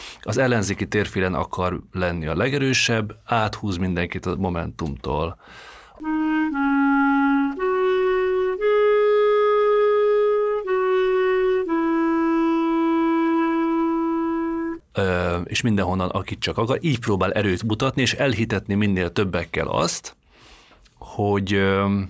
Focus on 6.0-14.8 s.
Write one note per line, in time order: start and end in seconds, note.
6.00 6.50 D#4
6.50 7.54 C#4
7.56 8.57 F#4
8.57 10.64 G#4
10.64 11.65 F#4
11.65 14.75 E4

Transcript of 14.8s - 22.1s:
és mindenhonnan, akit csak akar, így próbál erőt mutatni, és elhitetni minél többekkel azt, hogy,